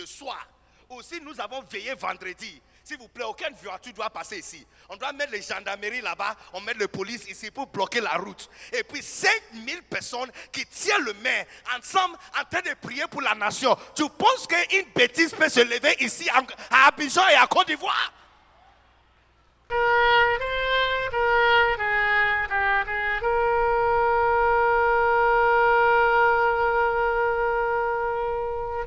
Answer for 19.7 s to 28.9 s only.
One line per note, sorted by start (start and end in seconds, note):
19.70 20.39 A#4
20.39 21.10 C5
21.11 21.78 A#4
21.78 22.48 G#4
22.49 22.84 G4
22.86 23.21 G#4
23.21 28.86 A#4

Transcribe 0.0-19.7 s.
soir, ou si nous avons veillé vendredi, s'il vous plaît, aucune voiture doit passer ici. On doit mettre les gendarmeries là-bas, on met la police ici pour bloquer la route. Et puis 5000 personnes qui tiennent le main ensemble en train de prier pour la nation. Tu penses qu'une bêtise peut se lever ici à Abidjan et à Côte d'Ivoire?